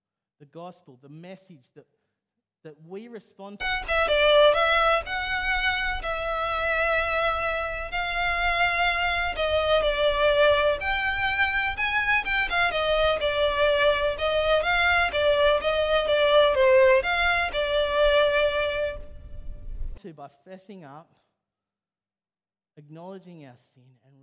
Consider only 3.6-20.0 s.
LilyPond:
\new Staff \with { instrumentName = "violin" } { \time 4/4 \tempo 4 = 125 fis''8 e''8 d''4 e''4 fis''4~ | fis''4 e''2.~ | e''4 f''2. | dis''4 d''2 g''4~ |
g''4 gis''4 g''8 f''8 dis''4 | d''2 dis''4 f''4 | d''4 dis''4 d''4 c''4 | f''4 d''2. | }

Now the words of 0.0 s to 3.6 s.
The gospel, the message that, that we respond